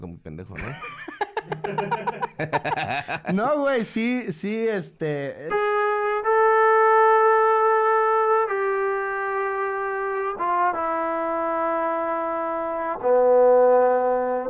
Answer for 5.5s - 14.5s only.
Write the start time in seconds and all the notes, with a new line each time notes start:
5.50 G#4
6.24 A4
8.48 G4
10.38 F4
10.74 E4
13.01 B3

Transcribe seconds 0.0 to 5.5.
está muy pendejo, ¿no? No, güey, sí, sí, este,